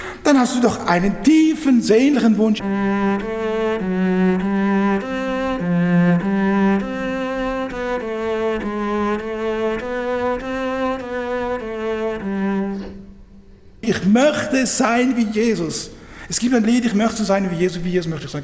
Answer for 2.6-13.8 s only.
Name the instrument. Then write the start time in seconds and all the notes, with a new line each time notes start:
cello
2.60 G3
3.21 A3
3.79 F#3
4.41 G3
5.01 C4
5.60 F3
6.21 G3
6.80 C4
7.71 B3
8.00 A3
8.63 G#3
9.19 A3
9.80 B3
10.40 C4
10.99 B3
11.60 A3
12.21 G3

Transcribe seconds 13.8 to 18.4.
Ich möchte sein wie Jesus. Es gibt ein Lied, ich möchte sein wie Jesus, wie Jesus möchte ich sein.